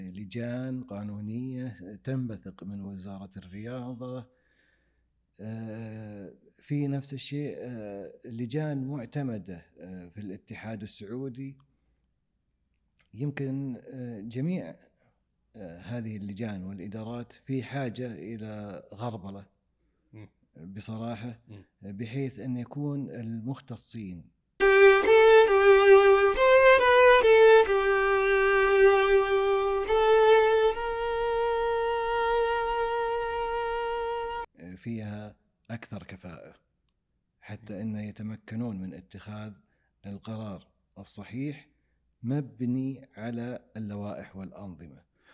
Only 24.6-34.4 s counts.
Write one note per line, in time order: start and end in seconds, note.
24.60 25.04 G4
25.06 25.47 A4
25.47 26.34 G4
26.36 26.79 C5
26.79 27.22 B4
27.22 27.65 A4
27.66 29.85 G4
29.87 30.74 A4
30.74 34.45 A#4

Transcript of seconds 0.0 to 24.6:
لجان قانونية تنبثق من وزارة الرياضة آه، في نفس الشيء آه، لجان معتمدة آه، في الاتحاد السعودي يمكن آه، جميع آه، هذه اللجان والإدارات في حاجة إلى غربلة. بصراحة. بحيث أن يكون المختصين